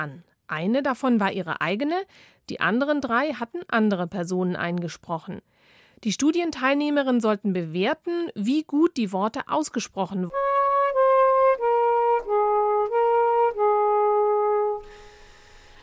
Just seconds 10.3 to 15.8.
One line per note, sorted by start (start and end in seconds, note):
10.30 10.93 C#5
10.93 11.57 C5
11.57 12.22 A#4
12.24 12.88 G#4
12.88 13.53 A#4
13.53 14.82 G#4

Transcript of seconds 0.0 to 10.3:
an. Eine davon war ihre eigene, die anderen drei hatten andere Personen eingesprochen. Die Studienteilnehmerinnen sollten bewerten, wie gut die Worte ausgesprochen